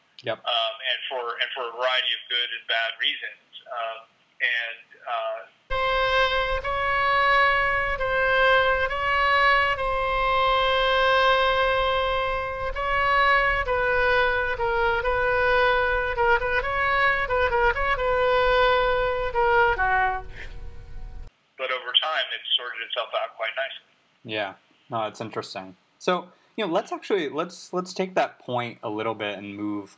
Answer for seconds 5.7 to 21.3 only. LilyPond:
\new Staff \with { instrumentName = "oboe" } { \time 4/4 \tempo 4 = 132 c''2 cis''2~ | cis''4 c''2 cis''4~ | cis''4 c''2.~ | c''2.~ c''8 cis''8~ |
cis''4. b'2 ais'8~ | ais'8 b'2~ b'8 ais'8 b'8 | cis''4. b'8 ais'8 cis''8 b'4~ | b'2 ais'4 fis'4 | }